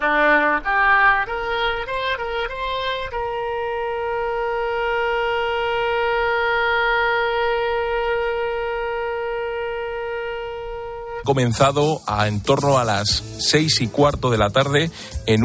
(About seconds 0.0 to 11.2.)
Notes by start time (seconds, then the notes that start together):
0.00 D4
0.64 G4
1.26 A#4
1.86 C5
2.18 A#4
2.48 C5
3.11 A#4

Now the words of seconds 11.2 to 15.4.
comenzado a, en torno a las seis y cuarto de la tarde en